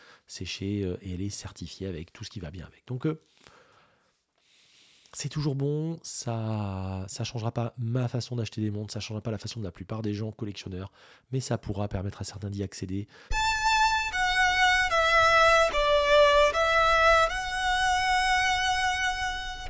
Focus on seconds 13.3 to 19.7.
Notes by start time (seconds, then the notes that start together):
13.31 A5
14.12 F#5
14.90 E5
15.73 D5
16.53 E5
17.29 F#5